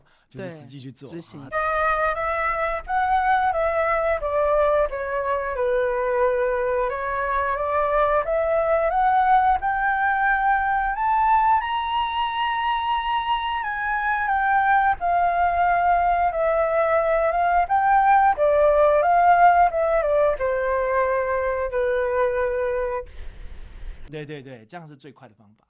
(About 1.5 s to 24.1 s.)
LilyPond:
\new Staff \with { instrumentName = "flute" } { \time 4/4 \tempo 4 = 89 dis''4 e''4 fis''4 e''4 | d''4 cis''4 b'2 | cis''4 d''4 e''4 fis''4 | g''2 a''4 ais''4~ |
ais''2 gis''4 g''4 | f''2 e''4. f''8 | g''4 d''4 f''4 e''8 d''8 | c''2 b'2 | }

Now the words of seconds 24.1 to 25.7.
对对对，这样是最快的方法。